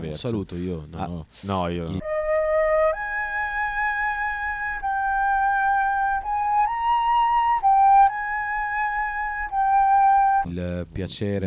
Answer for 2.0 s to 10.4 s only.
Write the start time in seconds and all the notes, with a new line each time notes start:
2.00 D#5
2.92 G#5
4.81 G5
6.23 G#5
6.66 A#5
7.62 G5
8.08 G#5
9.50 G5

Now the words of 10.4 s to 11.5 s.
il eh, piacere.